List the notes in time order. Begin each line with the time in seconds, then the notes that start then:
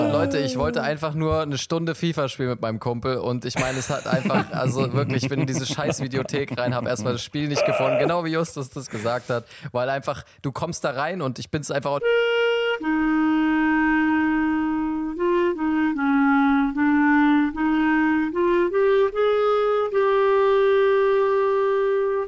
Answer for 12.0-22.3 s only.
12.00 A#4
12.80 D#4
15.16 F4
15.55 D#4
15.94 C#4
16.73 D4
17.52 D#4
18.31 F4
18.70 G4
19.12 G#4
19.91 G4